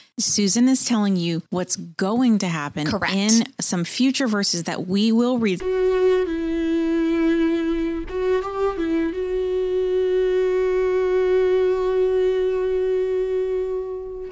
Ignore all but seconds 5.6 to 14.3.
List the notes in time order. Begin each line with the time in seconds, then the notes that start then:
5.60 F#4
6.25 E4
8.08 F#4
8.42 G4
8.77 E4
9.13 F#4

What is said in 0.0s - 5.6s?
Susan is telling you what's going to happen Correct. in some future verses that we will read.